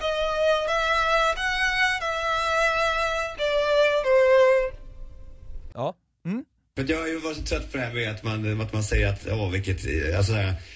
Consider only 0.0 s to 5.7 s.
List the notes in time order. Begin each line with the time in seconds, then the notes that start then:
0.00 D#5
0.67 E5
1.36 F#5
2.00 E5
3.38 D5
4.03 C5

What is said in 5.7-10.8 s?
Ja. För jag har ju varit så trött på det här med att man, att man säger att, åh vilket, alltså så här,